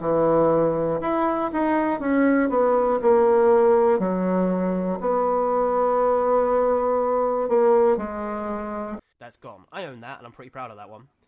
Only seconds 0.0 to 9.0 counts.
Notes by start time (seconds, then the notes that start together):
0.00 E3
1.00 E4
1.52 D#4
2.00 C#4
2.50 B3
3.01 A#3
3.99 F#3
5.00 B3
7.48 A#3
7.97 G#3